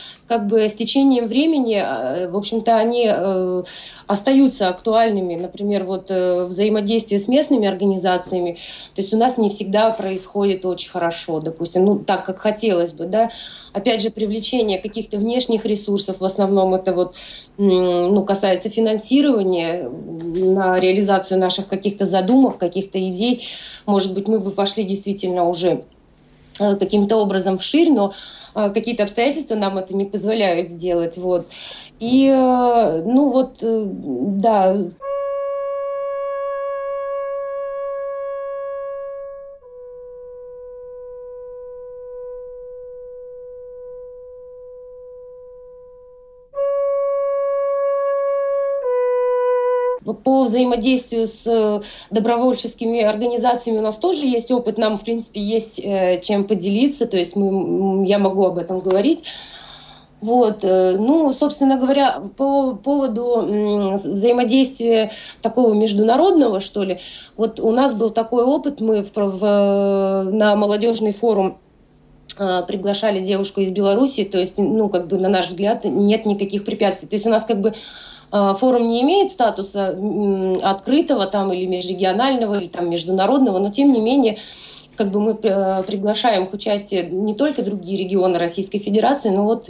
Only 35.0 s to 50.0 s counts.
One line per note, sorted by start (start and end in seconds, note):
35.00 39.61 C#5
39.61 46.53 B4
46.53 48.82 C#5
48.82 49.97 B4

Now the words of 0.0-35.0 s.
как бы с течением времени, э, в общем-то, они э, остаются актуальными. Например, вот э, взаимодействие с местными организациями, то есть у нас не всегда происходит очень хорошо, допустим, ну так, как хотелось бы, да. Опять же, привлечение каких-то внешних ресурсов, в основном это вот ну, касается финансирования на реализацию наших каких-то задумок, каких-то идей. Может быть, мы бы пошли действительно уже каким-то образом вширь, но а, какие-то обстоятельства нам это не позволяют сделать. Вот. И, э, ну вот, э, да,